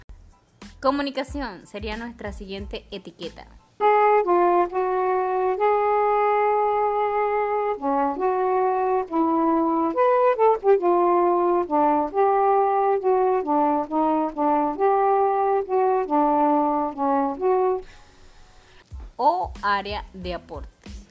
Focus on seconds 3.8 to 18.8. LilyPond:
\new Staff \with { instrumentName = "saxophone" } { \time 4/4 \tempo 4 = 137 gis'4 f'4 fis'2 | gis'1~ | gis'4 cis'4 fis'2 | e'2 b'4 a'8 g'8 |
f'2 d'4 g'4~ | g'4 fis'4 d'4 dis'4 | d'4 g'2 fis'4 | d'2 cis'4 fis'4 | }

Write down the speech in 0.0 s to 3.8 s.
Comunicación sería nuestra siguiente etiqueta